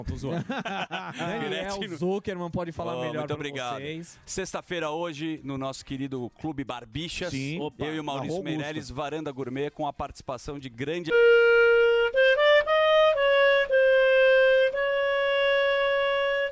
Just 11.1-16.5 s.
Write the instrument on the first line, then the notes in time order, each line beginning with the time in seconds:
clarinet
11.10 A#4
12.13 C5
12.36 D5
12.65 D#5
13.15 C#5
13.69 C5
14.72 C#5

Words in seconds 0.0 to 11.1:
tô zoando. Daniel Gretchen no- Zuckerman pode falar Oh, melhor muito obrigado. Sexta-feira hoje, no nosso querido Clube Barbichas, Sim. Opa, eu e o Maurício. Meirelles, Varanda Gourmet, com a participação de grande